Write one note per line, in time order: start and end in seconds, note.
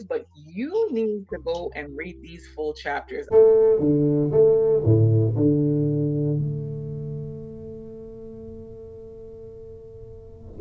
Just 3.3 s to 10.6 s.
3.30 3.79 A3
3.79 4.31 D3
4.31 4.83 A3
4.84 5.35 A2
5.36 6.38 D3
6.38 10.60 A3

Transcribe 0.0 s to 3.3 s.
But you need to go and read these full chapters.